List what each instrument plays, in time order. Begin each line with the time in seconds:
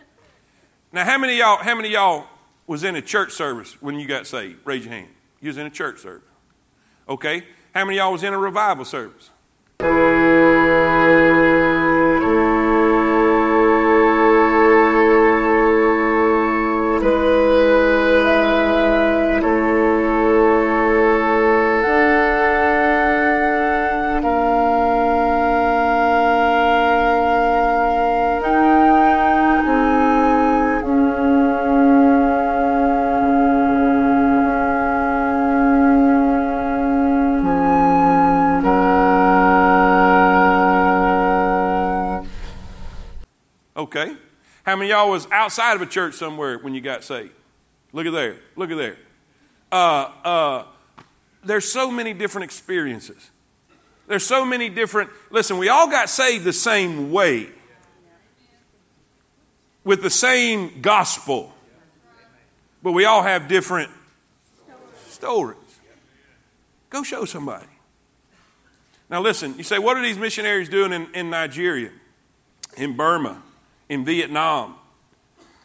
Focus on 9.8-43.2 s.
9.80 bassoon E3, clarinet E4, oboe G#4, flute B4
12.20 bassoon A3, oboe A4, flute C#5
17.01 bassoon G#3, oboe B4, flute B4
18.24 flute E5
19.41 bassoon A3, oboe A4, flute C#5
21.81 clarinet D4, bassoon D4, flute F#5
24.21 bassoon A#3, oboe A#4, flute F5
28.39 bassoon D#4, clarinet D#4, flute G5
29.62 bassoon C4, oboe G#4, flute G#5
30.81 bassoon C#4, clarinet C#4, flute F5
33.21 bassoon C#3
34.42 bassoon C#4
37.42 bassoon F3, flute G#5
38.62 bassoon F#3, oboe A#4, flute F#5